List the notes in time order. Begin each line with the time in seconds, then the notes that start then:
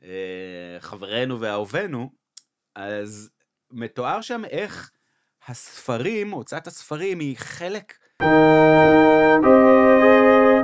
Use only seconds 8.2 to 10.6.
8.20 D#3 D#4 A#4 G5
8.84 D#4
9.42 C4 G4 C5 D#5
10.00 G#4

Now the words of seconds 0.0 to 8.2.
חברנו ואהובנו, אז מתואר שם איך הספרים, הוצאת הספרים היא חלק